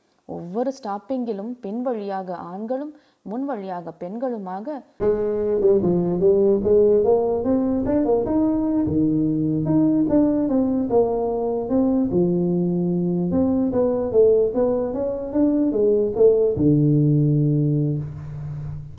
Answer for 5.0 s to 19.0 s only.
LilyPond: \new Staff \with { instrumentName = "tuba" } { \time 4/4 \tempo 4 = 148 gis4. g8 f4 g4 | gis4 ais4 c'4 d'8 ais8 | dis'4. dis2 dis'8~ | dis'8 d'4 c'4 ais4.~ |
ais8 c'4 f2~ f8~ | f8 c'4 b4 a4 b8~ | b8 cis'4 d'4 gis4 a8~ | a8 d2.~ d8 | }